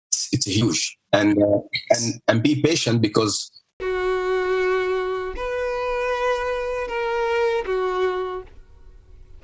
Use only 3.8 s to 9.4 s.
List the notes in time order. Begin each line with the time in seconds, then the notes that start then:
3.80 F#4
5.36 B4
6.87 A#4
7.66 F#4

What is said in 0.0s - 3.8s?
it's huge. And uh, and and be patient because